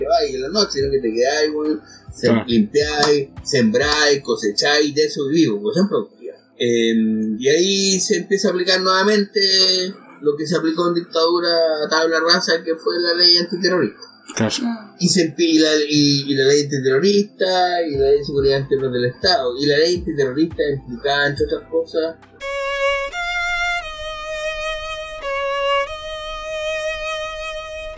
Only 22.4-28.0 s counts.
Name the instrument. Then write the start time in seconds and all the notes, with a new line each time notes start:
violin
22.41 C#5
23.12 F5
23.81 D#5
25.22 C#5
25.86 D#5